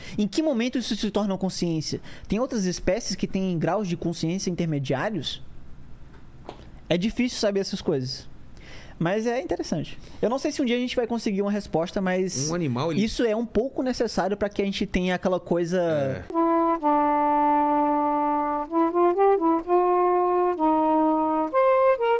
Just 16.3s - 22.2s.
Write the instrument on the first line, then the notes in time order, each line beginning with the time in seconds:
saxophone
16.30 E4
16.78 D4
18.67 E4
18.91 F4
19.13 G4
19.37 E4
19.64 F4
20.55 D#4
21.51 C5
21.97 A#4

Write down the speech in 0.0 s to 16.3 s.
Em que momento isso se torna consciência? Tem outras espécies que têm graus de consciência intermediários? É difícil saber essas coisas. Mas é interessante. Eu não sei se um dia a gente vai conseguir uma resposta, mas Um animal, ele- isso é um pouco necessário para que a gente tenha aquela coisa É.